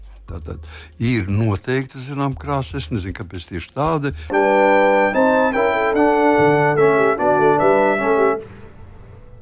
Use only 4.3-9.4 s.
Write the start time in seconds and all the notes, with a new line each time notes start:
4.30 G3 D4 B4 G5
5.12 C4 D#4 C5 A5
5.52 C#4 E4 A#4 G5
5.73 A4
5.93 D4 F#5
6.38 D3
6.76 A3 C#4 E5
6.96 G4
7.16 B3 D4 F#4 D5
7.38 A3
7.57 G3 B4 E5
7.98 A3 C#4 A4
8.16 G4